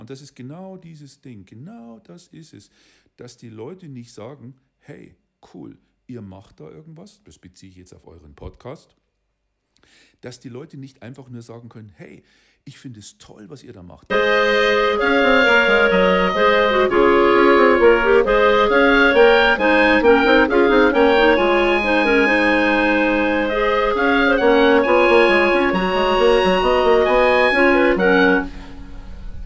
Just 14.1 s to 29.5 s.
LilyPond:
<<
  \new Staff \with { instrumentName = "oboe" } { \time 4/4 \tempo 4 = 134 dis''2 f''2 | dis''2~ dis''16 cis''4.~ cis''16~ | cis''4~ cis''16 dis''4 f''4 g''8.~ | g''16 gis''4 g''4 f''4 g''8.~ |
g''16 gis''2.~ gis''8.~ | gis''4 dis''4 f''4 fis''4 | gis''2 ais''2~ | ais''4 gis''2 fis''4 | }
  \new Staff \with { instrumentName = "clarinet" } { \time 4/4 c''2 cis''2~ | cis''4 c''4~ c''16 gis'4.~ gis'16~ | gis'16 ais'4 c''4 cis''4.~ cis''16~ | cis''16 c''4 ais'4 gis'4 cis''8.~ |
cis''4~ cis''16 c''8 ais'8 c''4.~ c''16~ | c''2 cis''8. c''16 cis''4~ | cis''1 | dis''2 cis''8 b'8 ais'4 | }
  \new Staff \with { instrumentName = "clarinet" } { \time 4/4 gis'2. ais'4~ | ais'4 gis'8. fis'8 f'4.~ f'16~ | f'8. g'8 gis'2 ais'8.~ | ais'16 dis'4 cis'8 dis'8 f'8 dis'8 cis'8 dis'16~ |
dis'16 f'4 dis'8 cis'8 dis'4.~ dis'16~ | dis'4 gis'2 cis'4 | f'2 fis'2~ | fis'2 f'4 cis'4 | }
  \new Staff \with { instrumentName = "bassoon" } { \time 4/4 gis2 cis'8 c'8 ais8 gis8 | fis4 gis4~ gis16 cis4 cis'8 c'16~ | c'16 ais4 gis4 cis'4 ais8.~ | ais16 gis4 ais8 c'8 cis'8 c'8 ais8.~ |
ais16 gis2.~ gis8.~ | gis2 cis'4 ais4 | b8 ais8 gis8 cis'8 fis8 gis8 ais8 fis8 | b8 ais8 b4 cis'4 fis4 | }
>>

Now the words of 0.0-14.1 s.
Und das ist genau dieses Ding, genau das ist es, dass die Leute nicht sagen, hey, cool, ihr macht da irgendwas, das beziehe ich jetzt auf euren Podcast, dass die Leute nicht einfach nur sagen können, hey, ich finde es toll, was ihr da macht.